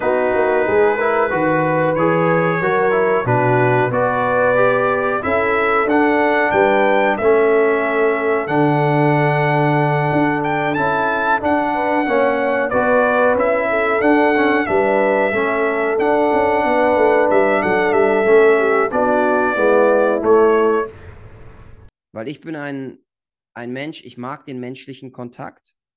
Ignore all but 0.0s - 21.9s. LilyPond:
<<
  \new Staff \with { instrumentName = "trumpet" } { \time 4/4 \tempo 4 = 92 b'2. cis''4~ | cis''4 b'4 d''2 | e''4 fis''4 g''4 e''4~ | e''4 fis''2. |
g''8 a''4 fis''2 d''8~ | d''8 e''4 fis''4 e''4.~ | e''8 fis''2 e''8 fis''8 e''8~ | e''4 d''2 cis''4 | }
  \new Staff \with { instrumentName = "horn" } { \time 4/4 fis'4 gis'8 ais'8 b'2 | ais'4 fis'4 b'2 | a'2 b'4 a'4~ | a'1~ |
a'2 b'8 cis''4 b'8~ | b'4 a'4. b'4 a'8~ | a'4. b'4. a'4~ | a'8 g'8 fis'4 e'2 | }
  \new Staff \with { instrumentName = "trombone" } { \time 4/4 dis'4. e'8 fis'4 gis'4 | fis'8 e'8 d'4 fis'4 g'4 | e'4 d'2 cis'4~ | cis'4 d'2.~ |
d'8 e'4 d'4 cis'4 fis'8~ | fis'8 e'4 d'8 cis'8 d'4 cis'8~ | cis'8 d'2.~ d'8 | cis'4 d'4 b4 a4 | }
  \new Staff \with { instrumentName = "tuba" } { \time 4/4 b8 ais8 gis4 dis4 e4 | fis4 b,4 b2 | cis'4 d'4 g4 a4~ | a4 d2~ d8 d'8~ |
d'8 cis'4 d'4 ais4 b8~ | b8 cis'4 d'4 g4 a8~ | a8 d'8 cis'8 b8 a8 g8 fis8 g8 | a4 b4 gis4 a4 | }
>>